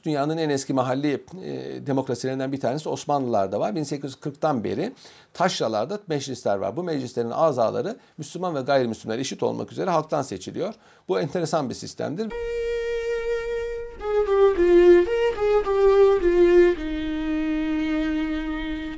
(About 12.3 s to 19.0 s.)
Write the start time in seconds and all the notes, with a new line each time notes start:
12.30 A#4
13.99 G#4
14.26 G4
14.56 F4
15.06 A#4
15.36 G#4
15.64 G4
16.20 F4
16.76 D#4